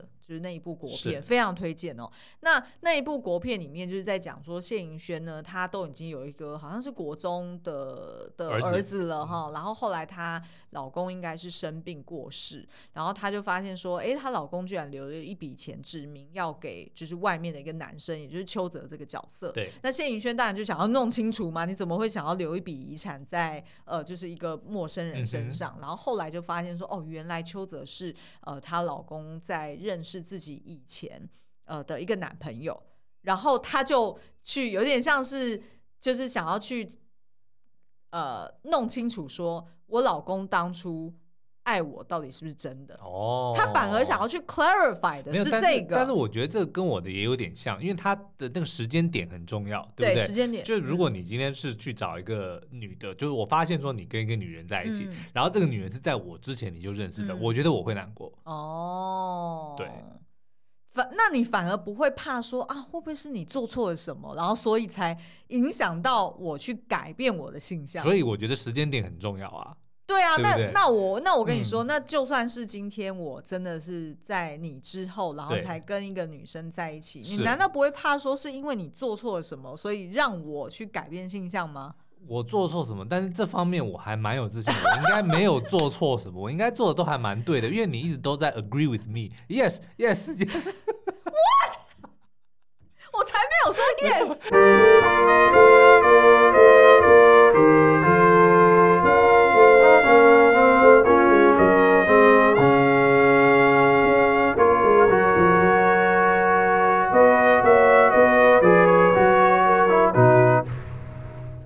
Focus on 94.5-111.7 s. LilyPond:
<<
  \new Staff \with { instrumentName = "trumpet" } { \time 4/4 \tempo 4 = 119 d''4. dis''8 f''4 d''4 | dis''4 d''4 c''2~ | c''4 f''2.~ | f''4 cis''4 dis''2 |
f''1 | cis''1~ | cis''4 dis''4 e''4 dis''4 | d''8 cis''2~ cis''8 b'4 | }
  \new Staff \with { instrumentName = "horn" } { \time 4/4 ais'2 c''4 ais'4 | c''4 ais'2 a'4~ | a'4 ais'4 c''4 ais'4 | c''4 f'4 ais'4 gis'4~ |
gis'1 | ais'1~ | ais'4 b'4 cis''4 b'4~ | b'2 ais'4 fis'4 | }
  \new Staff \with { instrumentName = "trombone" } { \time 4/4 g'4 f'2.~ | f'2 g'4 f'4~ | f'2~ f'8 dis'8 cis'4 | c'4 cis'2 c'4 |
cis'1 | f'4 fis'2.~ | fis'1 | gis'4 fis'4. e'8 dis'4 | }
  \new Staff \with { instrumentName = "tuba" } { \time 4/4 g8 a8 ais4 a4 ais4 | a4 ais4 dis4 f4~ | f4 cis'4 a4 ais4~ | ais8 a8 ais8 gis8 fis4 gis4 |
cis2. cis'4 | ais8 gis8 fis8 f8 fis2~ | fis4 b4 ais4 b4 | f4 fis2 b,4 | }
>>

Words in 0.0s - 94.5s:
嗯就是那一部国片，非常推荐哦。那那一部国片里面，就是在讲说谢盈萱呢，她都已经有一个好像是国中的的儿子了哈。然后后来她老公应该是生病过世，然后她就发现说，哎，她老公居然留了一笔钱指名要给就是外面的一个男生，也就是邱泽这个角色。对。那谢盈轩当然就想要弄清楚嘛，你怎么会想要留一笔遗产在呃就是一个陌生人身上？嗯、然后后来就发现说，哦，原来邱泽是呃她老公在认识。自己以前呃的一个男朋友，然后她就去有点像是就是想要去呃弄清楚，说我老公当初 爱我到底是不是真的哦，他反而想要去 clarify 的是这个，但是，我觉得这个跟我的也有点像，因为他的那个时间点很重要，对不对？对，时间点，就如果你今天是去找一个女的，就是我发现说你跟一个女人在一起，嗯、然后这个女人是在我之前你就认识的，嗯、我觉得我会难过哦。对，反那你反而不会怕说啊，会不会是你做错了什么，然后所以才影响到我去改变我的性向？所以我觉得时间点很重要啊。对啊，对对，那那我那我跟你说，嗯，那就算是今天我真的是在你之后，然后才跟一个女生在一起，你难道不会怕说是因为你做错了什么，所以让我去改变性向吗？我做错什么？但是这方面我还蛮有自信的，我应该没有做错什么， 我应该做的都还蛮对的，因为你一直都在 agree with me，yes yes yes，what？我才没有说 yes。